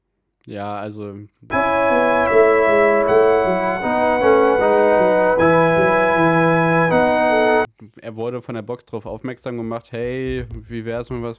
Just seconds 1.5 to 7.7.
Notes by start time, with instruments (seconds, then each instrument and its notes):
1.50 tuba C#4, trombone E4, horn C#5, trumpet G#5
1.90 tuba B3
2.26 tuba A3, trumpet E5
2.67 tuba G#3
3.07 tuba A3, trumpet F#5
3.45 tuba F#3
3.81 tuba B3, trombone D#4, horn B4
4.20 tuba A3, trombone C#4
4.60 tuba G#3, trombone D#4
4.97 tuba F#3
5.37 tuba E3, trombone E4, trumpet G#5
5.76 tuba F#3
6.14 tuba E3
6.89 tuba B3, trombone D#4, trumpet F#5
7.29 horn A4